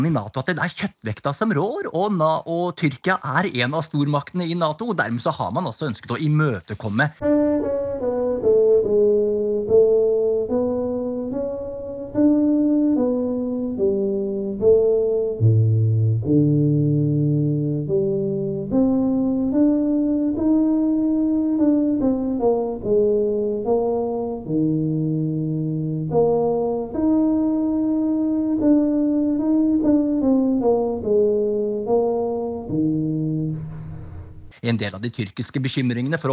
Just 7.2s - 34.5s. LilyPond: \new Staff \with { instrumentName = "tuba" } { \time 4/4 \tempo 4 = 73 d'8 cis'8 b8 a8 gis4 a4 | b4 cis'4 d'4 b4 | g4 a4 a,4 d4~ | d4 g4 c'4 d'4 |
dis'4. d'8 c'8 ais8 gis4 | ais4 dis2 ais4 | dis'2 d'4 dis'8 d'8 | c'8 ais8 gis4 ais4 dis4 | }